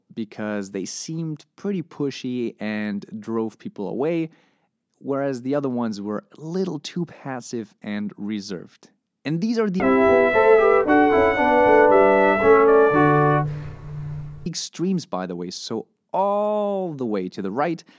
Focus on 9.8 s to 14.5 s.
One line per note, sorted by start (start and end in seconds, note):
9.80 10.07 C4
9.80 10.34 E4
9.80 10.32 G4
9.80 10.85 E5
10.09 10.33 B3
10.32 10.85 A3
10.32 10.59 A4
10.32 10.58 C5
10.59 10.84 G4
10.59 10.86 B4
10.85 11.11 D4
10.85 11.11 F#4
10.85 11.37 A4
10.85 11.90 F#5
11.11 11.39 C#4
11.11 11.35 E4
11.35 11.65 B3
11.35 12.39 D4
11.35 12.37 B4
11.66 11.89 A3
11.89 12.41 G3
11.89 12.66 E5
12.37 12.93 C#4
12.37 13.41 A4
12.43 12.91 A3
12.66 13.44 D5
12.91 13.43 D3
12.91 13.46 F#4